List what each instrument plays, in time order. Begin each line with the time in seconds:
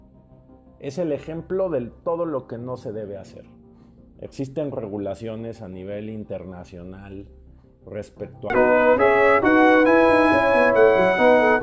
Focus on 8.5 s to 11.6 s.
8.50 tuba B3, trombone D#4, horn F#4, trumpet B4
8.76 horn B4
8.95 tuba C#4, trombone G#4, horn C#5, trumpet E5
9.42 tuba D#4, trombone F#4, horn B4, trumpet F#5
9.85 trombone E4, tuba E4, trumpet G#5
10.09 tuba D#4
10.30 tuba C#4, horn C#5
10.53 tuba B3
10.74 tuba A3, trumpet F#5
10.96 tuba F#3
11.16 tuba B3, trombone D#4, horn B4
11.39 horn A4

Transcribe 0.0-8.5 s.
es el ejemplo de todo lo que no se debe hacer. Existen regulaciones a nivel internacional respecto